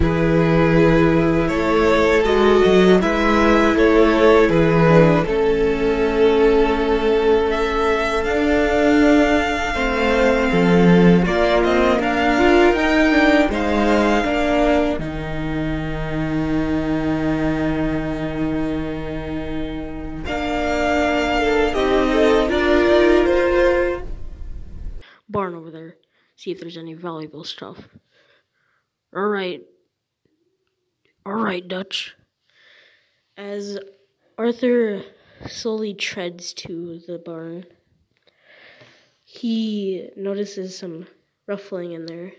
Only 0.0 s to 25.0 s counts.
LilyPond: <<
  \new Staff \with { instrumentName = "violin" } { \time 4/4 \tempo 4 = 80 b'2 cis''4 dis''4 | e''4 cis''4 b'4 a'4~ | a'2 e''4 f''4~ | f''2. d''8 dis''8 |
f''4 g''4 f''2 | g''1~ | g''2. f''4~ | f''4 dis''4 d''4 c''4 | }
  \new Staff \with { instrumentName = "violin" } { \time 4/4 gis'2 a'2 | b'4 a'4 gis'4 a'4~ | a'1~ | a'4 c''4 a'4 f'4 |
ais'2 c''4 ais'4~ | ais'1~ | ais'1~ | ais'8 a'8 g'8 a'8 ais'2 | }
  \new Staff \with { instrumentName = "viola" } { \time 4/4 e'2. fis'4 | e'2~ e'8 d'8 cis'4~ | cis'2. d'4~ | d'4 c'2 ais4~ |
ais8 f'8 dis'8 d'8 dis'4 d'4 | dis'1~ | dis'2. d'4~ | d'4 dis'4 f'2 | }
  \new Staff \with { instrumentName = "cello" } { \time 4/4 e2 a4 gis8 fis8 | gis4 a4 e4 a4~ | a2. d'4~ | d'4 a4 f4 ais8 c'8 |
d'4 dis'4 gis4 ais4 | dis1~ | dis2. ais4~ | ais4 c'4 d'8 dis'8 f'4 | }
>>